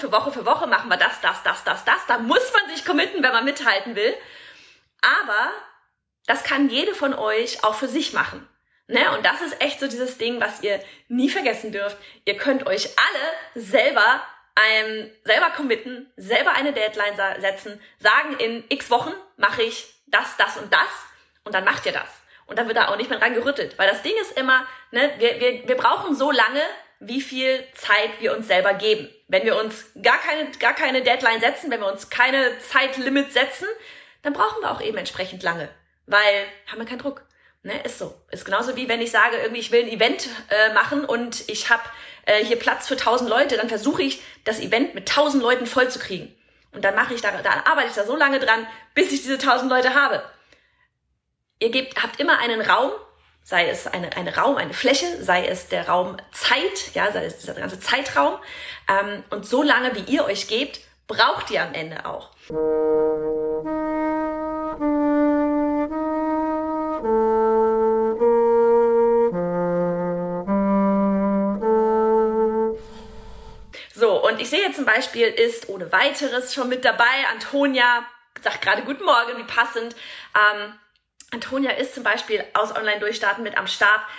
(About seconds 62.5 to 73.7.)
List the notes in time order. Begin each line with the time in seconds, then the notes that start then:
62.50 D#3
63.63 D#4
64.78 D4
65.88 D#4
67.02 A3
68.18 A#3
69.30 F3
70.45 G3
71.59 A3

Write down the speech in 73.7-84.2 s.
So, und ich sehe jetzt zum Beispiel, ist ohne weiteres schon mit dabei Antonia, sagt gerade Guten Morgen, wie passend. Ähm, Antonia ist zum Beispiel aus Online-Durchstarten mit am Start,